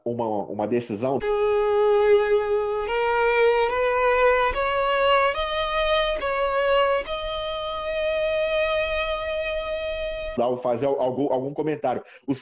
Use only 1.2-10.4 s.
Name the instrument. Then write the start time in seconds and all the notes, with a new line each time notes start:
violin
1.21 G#4
2.87 A#4
3.69 B4
4.54 C#5
5.34 D#5
6.20 C#5
7.06 D#5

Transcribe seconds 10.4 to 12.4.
dar, fazer algum, algum comentário. Os